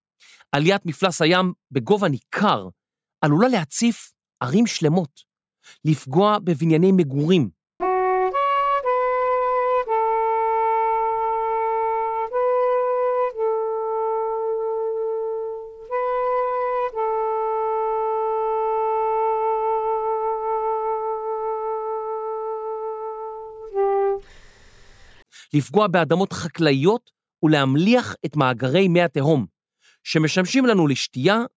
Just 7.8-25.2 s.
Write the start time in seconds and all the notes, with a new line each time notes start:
7.80 F#4
8.31 C#5
8.82 B4
9.86 A4
12.30 B4
13.32 A4
15.88 B4
16.91 A4
23.70 G4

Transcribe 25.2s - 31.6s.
לפגוע באדמות חקלאיות ולהמליח את מאגרי מי התהום, שמשמשים לנו לשתייה